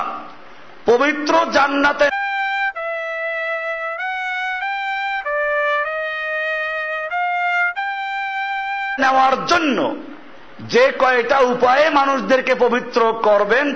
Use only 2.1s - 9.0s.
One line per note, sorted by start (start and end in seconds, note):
2.10 2.72 G5
2.75 3.98 E5
3.98 4.61 F#5
4.61 5.23 G5
5.24 5.84 D5
5.84 7.09 D#5
7.10 7.72 F5
7.75 8.98 G5